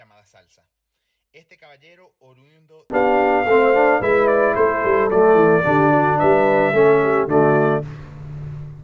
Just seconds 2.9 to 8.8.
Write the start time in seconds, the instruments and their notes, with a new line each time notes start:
2.90 tuba B3, trombone D4, horn G4, trumpet F5
3.45 tuba A3, trombone C4, horn C5
3.74 trombone D4
3.99 tuba G#3, trombone E4, horn B4, trumpet E5
4.27 trumpet D5
4.55 tuba A3, horn A4, trumpet C5
4.84 tuba G3
5.09 tuba F#3, trombone A3, trumpet D5
5.34 tuba E3
5.63 tuba D3, trombone D4, horn G4
5.90 horn F#4
6.19 tuba G3, horn B4, trumpet E5
6.72 tuba A3, trombone C#4, horn A4
7.02 horn G4
7.27 tuba D3, trombone A3, horn F#4, trumpet D5